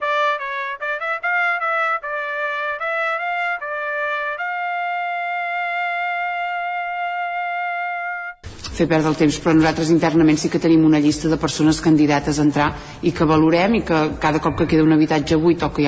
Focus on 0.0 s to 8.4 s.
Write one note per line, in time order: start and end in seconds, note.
0.00 0.38 D5
0.38 0.78 C#5
0.80 0.99 D5
0.99 1.19 E5
1.22 1.59 F5
1.59 1.99 E5
2.02 2.79 D5
2.79 3.18 E5
3.18 3.58 F5
3.60 4.38 D5
4.38 8.38 F5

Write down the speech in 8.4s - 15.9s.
fer perdre el temps, però nosaltres internament sí que tenim una llista de persones candidates a entrar i que valorem i que cada cop que queda un habitatge buit o que hi